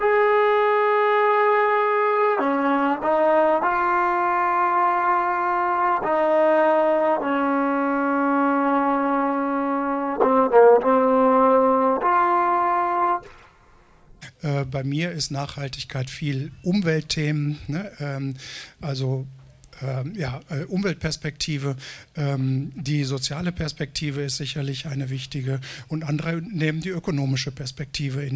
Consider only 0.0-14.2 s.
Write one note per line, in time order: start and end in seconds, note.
0.00 2.38 G#4
2.38 2.98 C#4
3.02 3.62 D#4
3.62 6.02 F4
6.03 7.21 D#4
7.21 10.21 C#4
10.22 10.51 C4
10.51 10.81 A#3
10.81 12.01 C4
12.01 13.21 F4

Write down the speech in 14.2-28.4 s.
Äh, bei mir ist Nachhaltigkeit viel Umweltthemen, ne? ähm, also ähm, ja, äh, Umweltperspektive. Ähm, die soziale Perspektive ist sicherlich eine wichtige und andere nehmen die ökonomische Perspektive in